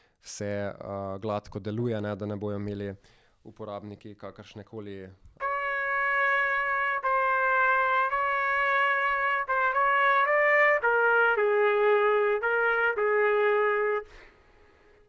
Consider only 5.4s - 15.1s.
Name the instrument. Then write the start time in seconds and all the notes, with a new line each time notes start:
trumpet
5.40 C#5
7.03 C5
8.10 C#5
9.48 C5
9.73 C#5
10.26 D5
10.83 A#4
11.36 G#4
12.41 A#4
12.97 G#4